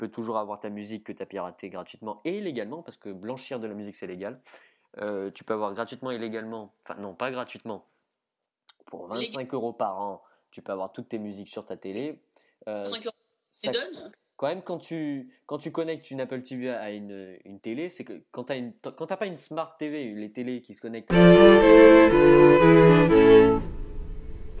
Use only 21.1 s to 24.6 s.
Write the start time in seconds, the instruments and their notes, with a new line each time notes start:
21.10 cello F3, viola F4, violin A4 D5
21.37 cello G3
21.60 cello A3, viola E4, violin C5
22.10 cello D3, viola F4, violin B4
22.58 cello E3, viola E4, violin G#4
22.87 viola D4
23.07 cello A2, viola C#4, violin E4 A4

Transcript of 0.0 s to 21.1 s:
peux toujours avoir ta musique que t'as piratée gratuitement et illégalement, parce que blanchir de la musique c'est légal. Euh, tu peux avoir gratuitement et illégalement, enfin non, pas gratuitement, pour 25 euros par an, tu peux avoir toutes tes musiques sur ta télé. Euh, 5 euros. ça- Tu donnes? Quand même quand tu quand tu connectes une Apple TV à une, une télé, c'est que quand t'as une quand t'as pas une smart TV, les télés qui se connectent